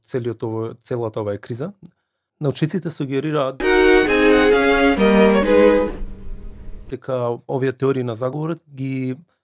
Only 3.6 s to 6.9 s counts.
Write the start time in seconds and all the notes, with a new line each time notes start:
3.60 D#4 F#4 A#4 F#5
4.04 C4 D#4 G#4 G#5
4.30 F#5
4.51 C#4 F5
4.96 G3 A#3 A#4 D#5
5.33 C#5
5.41 G#3 D#4 G#4 B4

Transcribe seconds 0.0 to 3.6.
целиот ово, целата оваа криза. Научниците сугерираат